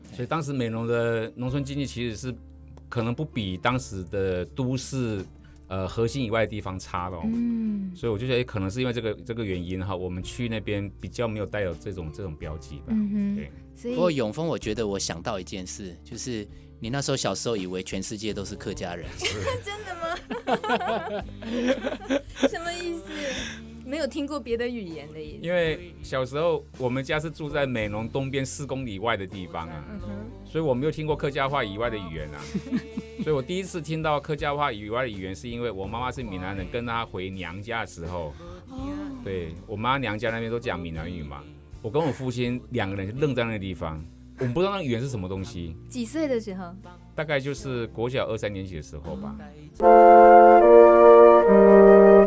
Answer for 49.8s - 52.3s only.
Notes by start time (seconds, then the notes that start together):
49.80 A3 F4 C5 F5
50.60 A#3 A#4 D5
51.44 G3 G4 D#5